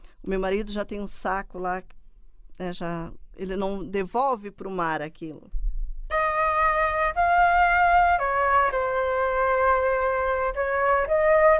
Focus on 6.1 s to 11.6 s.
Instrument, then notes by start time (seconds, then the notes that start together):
flute
6.10 D#5
7.15 F5
8.18 C#5
8.71 C5
10.54 C#5
11.07 D#5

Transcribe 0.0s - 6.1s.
O meu marido já tem um saco lá, né, já ele não devolve para o mar aquilo.